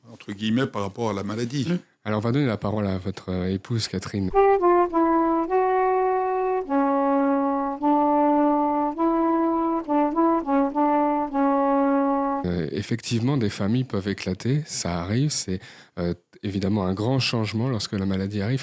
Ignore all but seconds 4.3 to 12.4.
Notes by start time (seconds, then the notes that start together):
4.33 G4
4.58 F4
4.90 E4
5.47 F#4
6.65 C#4
7.78 D4
8.94 E4
9.85 D4
10.13 E4
10.42 C#4
10.72 D4
11.29 C#4